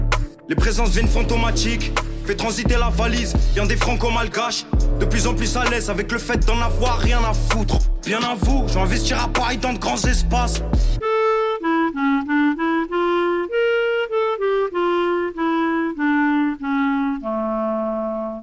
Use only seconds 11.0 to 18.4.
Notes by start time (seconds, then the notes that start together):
11.00 A4
11.60 E4
11.92 C#4
12.25 D4
12.55 E4
12.88 F4
13.48 A#4
14.09 A4
14.38 G4
14.71 F4
15.34 E4
15.94 D4
16.59 C#4
17.20 A3